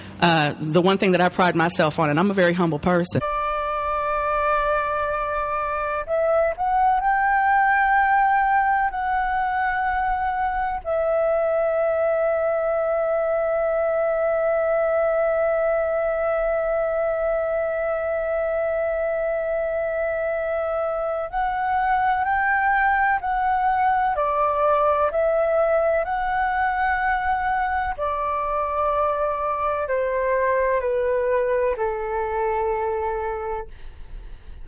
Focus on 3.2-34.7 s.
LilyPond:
\new Staff \with { instrumentName = "flute" } { \time 4/4 \tempo 4 = 63 d''2. e''8 fis''8 | g''2 fis''2 | e''1~ | e''1~ |
e''2. fis''4 | g''4 fis''4 d''4 e''4 | fis''2 d''2 | c''4 b'4 a'2 | }